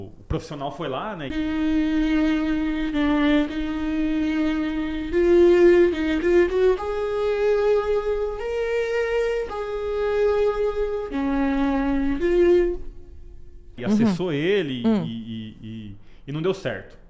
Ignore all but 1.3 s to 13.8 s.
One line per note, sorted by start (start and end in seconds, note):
1.30 2.93 D#4
2.93 3.47 D4
3.49 5.12 D#4
5.12 5.92 F4
5.92 6.20 D#4
6.22 6.49 F4
6.49 6.76 F#4
6.77 8.39 G#4
8.39 9.48 A#4
9.49 11.11 G#4
11.11 12.20 C#4
12.20 12.74 F4